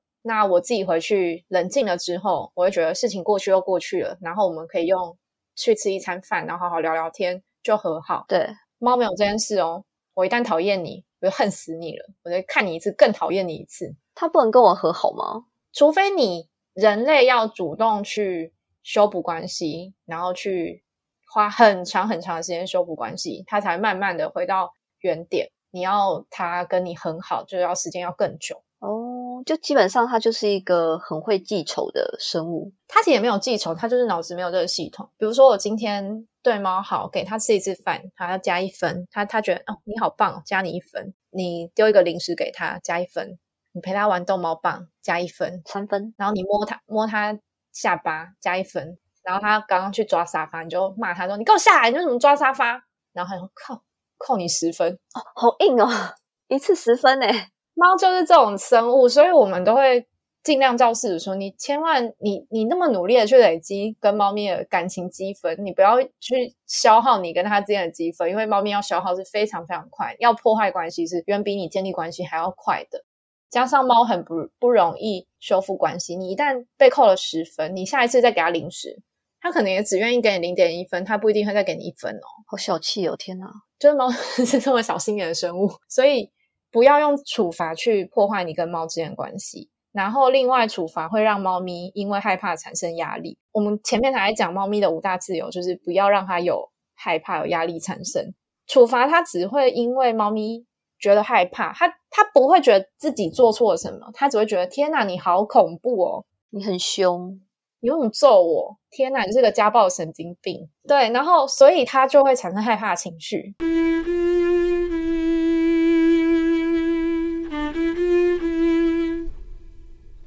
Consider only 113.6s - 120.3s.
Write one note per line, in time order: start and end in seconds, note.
113.60 114.03 E4
114.05 114.89 F4
114.89 117.50 E4
117.50 117.72 D4
117.74 117.95 E4
117.95 118.39 F4
118.40 119.27 E4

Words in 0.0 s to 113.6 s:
那我自己回去冷静了之后，我会觉得事情过去又过去了，然后我们可以用去吃一餐饭，然后好好聊聊天就和好。对。猫没有这件事哦。我一旦讨厌你，我就恨死你了，我就看你一次更讨厌你一次。它不能跟我和好吗？除非你人类要主动去修补关系，然后去花很长很长的时间修补关系，它才慢慢的回到原点。你要它跟你很好，就要时间要更久。哦，就基本上它就是一个很会记仇的生物。它其实也没有记仇，它就是脑子没有这个系统。比如说我今天对猫好，给它吃一次饭，它要加一分，它它觉得哦你好棒，加你一分。你丢一个零食给它，加一分。你陪它玩逗猫棒，加一分，三分。然后你摸它摸它下巴，加一分。然后它刚刚去抓沙发，你就骂它说你给我下来，你为什么抓沙发？然后它说靠扣你十分哦，好硬哦，一次十分呢。猫就是这种生物，所以我们都会尽量教饲主说：你千万你你那么努力的去累积跟猫咪的感情积分，你不要去消耗你跟它之间的积分，因为猫咪要消耗是非常非常快，要破坏关系是远比你建立关系还要快的。加上猫很不不容易修复关系，你一旦被扣了十分，你下一次再给它零食，它可能也只愿意给你零点一分，它不一定会再给你一分哦。好小气哦，天哪！就是猫是这么小心眼的生物，所以。不要用处罚去破坏你跟猫之间的关系，然后另外处罚会让猫咪因为害怕产生压力。我们前面还讲猫咪的五大自由，就是不要让它有害怕、有压力产生。处罚它只会因为猫咪觉得害怕，它它不会觉得自己做错了什么，它只会觉得天哪，你好恐怖哦，你很凶，你为什么揍我？天哪，你是个家暴神经病。对，然后所以他就会产生害怕情绪。